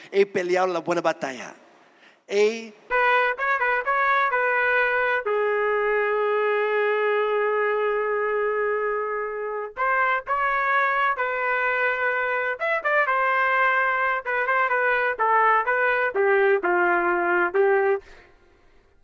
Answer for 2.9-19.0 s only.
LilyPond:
\new Staff \with { instrumentName = "trumpet" } { \time 4/4 \tempo 4 = 127 b'4 cis''8 b'8 cis''4 b'4~ | b'4 gis'2.~ | gis'1~ | gis'2~ gis'8 c''4 cis''8~ |
cis''4. b'2~ b'8~ | b'8 e''8 d''8 c''2~ c''8 | b'8 c''8 b'4 a'4 b'4 | g'4 f'2 g'4 | }